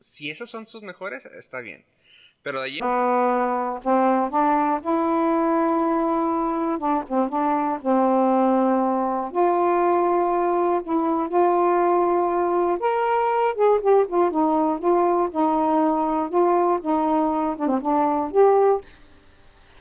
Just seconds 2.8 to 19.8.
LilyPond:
\new Staff \with { instrumentName = "saxophone" } { \time 4/4 \tempo 4 = 120 b2 c'4 d'4 | e'1 | d'8 c'8 d'4 c'2~ | c'4 f'2. |
e'4 f'2. | ais'4. gis'8 g'8 f'8 dis'4 | f'4 dis'2 f'4 | dis'4. d'16 c'16 d'4 g'4 | }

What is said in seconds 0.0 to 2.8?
Si esas son sus mejores, está bien. Pero de ahí